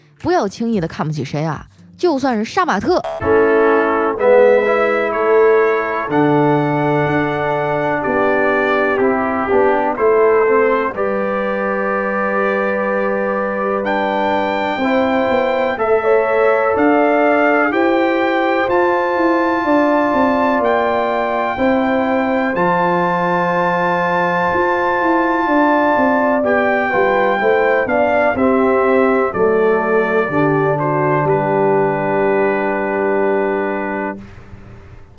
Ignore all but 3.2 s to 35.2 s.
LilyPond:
<<
  \new Staff \with { instrumentName = "trumpet" } { \time 4/4 \tempo 4 = 62 a'4 e''4 cis''4 fis''4~ | fis''4 d''4 g'4 c''4 | d''2. g''4~ | g''4 e''4 f''4 g''4 |
a''2 g''2 | a''1 | g''4. f''8 e''4 d''4~ | d''8 c''8 b'2. | }
  \new Staff \with { instrumentName = "horn" } { \time 4/4 e'4 b'4 a'2~ | a'4 g'2 a'4 | b'1 | c''4 e''16 cis''8. d''4 c''4~ |
c''4 d''2 c''4~ | c''2. d''4~ | d''8 b'8 c''8 d''8 g'4 a'4 | g'8 fis'8 g'2. | }
  \new Staff \with { instrumentName = "trombone" } { \time 4/4 cis'4 b8 e'4. d'4~ | d'2 e'8 d'8 e'8 c'8 | g'2. d'4 | e'4 a'2 g'4 |
f'2. e'4 | f'1 | g'8 f'8 e'8 d'8 c'4 a4 | d'1 | }
  \new Staff \with { instrumentName = "tuba" } { \time 4/4 a4 gis4 a4 d4 | d'4 b4 c'8 b8 a4 | g1 | c'8 b8 a4 d'4 e'4 |
f'8 e'8 d'8 c'8 ais4 c'4 | f2 f'8 e'8 d'8 c'8 | b8 g8 a8 b8 c'4 fis4 | d4 g2. | }
>>